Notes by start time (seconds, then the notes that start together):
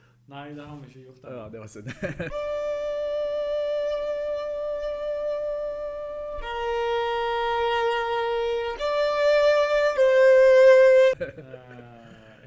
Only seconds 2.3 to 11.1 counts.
2.30 D5
6.41 A#4
8.79 D5
9.96 C5